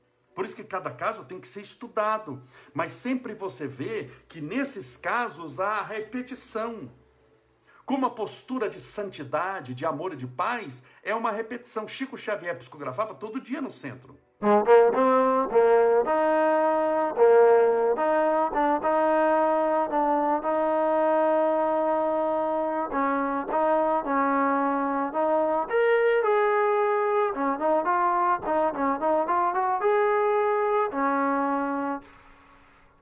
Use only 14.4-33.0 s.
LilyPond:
\new Staff \with { instrumentName = "trombone" } { \time 4/4 \tempo 4 = 109 gis8 ais8 c'4 ais4 dis'4~ | dis'4 ais4. dis'4 d'8 | dis'2 d'4 dis'4~ | dis'2.~ dis'8 cis'8~ |
cis'8 dis'4 cis'2 dis'8~ | dis'8 ais'4 gis'2 cis'8 | dis'8 f'4 dis'8 cis'8 dis'8 f'8 fis'8 | gis'2 cis'2 | }